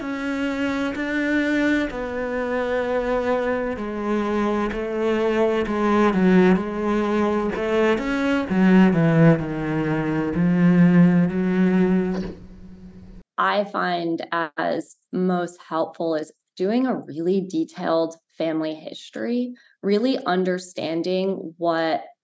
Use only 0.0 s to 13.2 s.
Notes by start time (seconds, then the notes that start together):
0.00 C#4
0.95 D4
1.90 B3
3.76 G#3
4.72 A3
5.66 G#3
6.14 F#3
6.56 G#3
7.56 A3
7.98 C#4
8.49 F#3
8.93 E3
9.39 D#3
10.35 F3
11.28 F#3